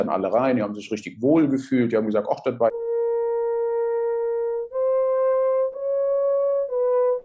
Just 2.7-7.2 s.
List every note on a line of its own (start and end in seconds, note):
2.70 4.71 A#4
4.71 5.72 C5
5.72 6.69 C#5
6.69 7.19 B4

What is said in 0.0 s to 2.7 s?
dann alle rein, die haben sich richtig wohl gefühlt, die haben gesagt, ach, das war